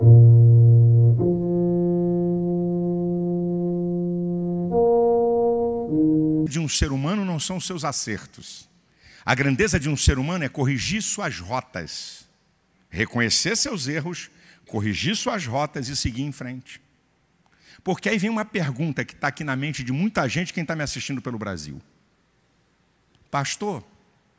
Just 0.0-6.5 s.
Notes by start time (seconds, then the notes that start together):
0.00 A#2
1.18 F3
4.70 A#3
5.88 D#3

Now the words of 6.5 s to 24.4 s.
de um ser humano não são seus acertos. A grandeza de um ser humano é corrigir suas rotas, reconhecer seus erros, corrigir suas rotas e seguir em frente. Porque aí vem uma pergunta que está aqui na mente de muita gente, quem está me assistindo pelo Brasil. Pastor,